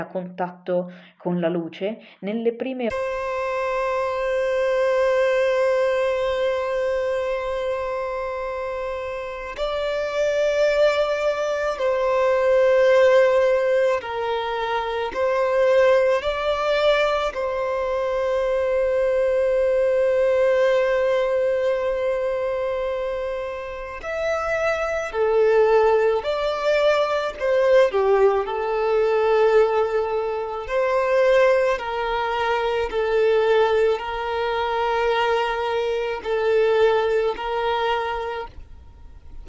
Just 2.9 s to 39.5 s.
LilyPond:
\new Staff \with { instrumentName = "violin" } { \time 4/4 \tempo 4 = 54 c''1~ | c''2 d''2 | c''2 ais'4 c''4 | d''4 c''2.~ |
c''2. e''4 | a'4 d''4 c''8 g'8 a'4~ | a'4 c''4 ais'4 a'4 | ais'2 a'4 ais'4 | }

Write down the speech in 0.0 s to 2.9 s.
a contatto con la luce, nelle prime